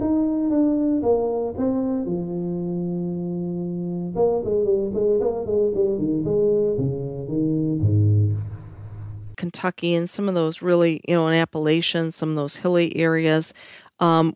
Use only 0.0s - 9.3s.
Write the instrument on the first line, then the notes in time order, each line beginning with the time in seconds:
tuba
0.00 D#4
0.50 D4
1.02 A#3
1.57 C4
2.05 F3
4.15 A#3
4.44 G#3
4.65 G3
4.94 G#3
5.20 A#3
5.45 G#3
5.74 G3
5.97 D#3
6.24 G#3
6.78 C#3
7.27 D#3
7.80 G#2